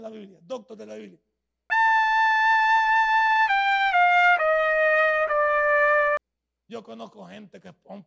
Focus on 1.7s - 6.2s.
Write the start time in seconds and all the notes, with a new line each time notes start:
1.70 A5
3.48 G5
3.92 F5
4.38 D#5
5.28 D5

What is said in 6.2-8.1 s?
Yo conozco gente que son